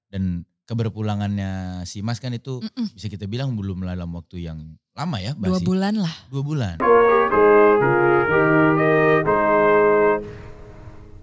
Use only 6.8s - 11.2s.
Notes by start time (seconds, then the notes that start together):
6.80 A#3 F4 A#4 C#5
7.08 G4
7.30 G#3 D#4 G#4 C5
7.80 C#3 F4 A#4
8.27 D#3 D#4 G4
8.76 A#4 D#5
9.22 G#3 D#4 G#4 C5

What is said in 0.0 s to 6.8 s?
dan keberpulangannya si Mas kan itu Mm-mm. bisa kita bilang belum dalam waktu yang lama ya, Dua bulan lah, dua bulan.